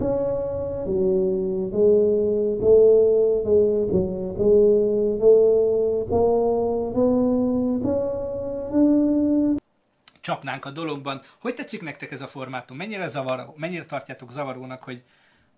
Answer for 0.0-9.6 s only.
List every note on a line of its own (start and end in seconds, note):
0.00 0.86 C#4
0.86 1.72 F#3
1.72 2.59 G#3
2.61 3.44 A3
3.44 3.88 G#3
3.91 4.35 F#3
4.38 5.19 G#3
5.19 6.06 A3
6.10 6.94 A#3
6.94 7.81 B3
7.83 8.70 C#4
8.70 9.57 D4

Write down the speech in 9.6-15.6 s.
csapnánk a dologban. Hogy tetszik nektek ez a formátum? Mennyire, zavaró, mennyire tartjátok zavarónak, hogy,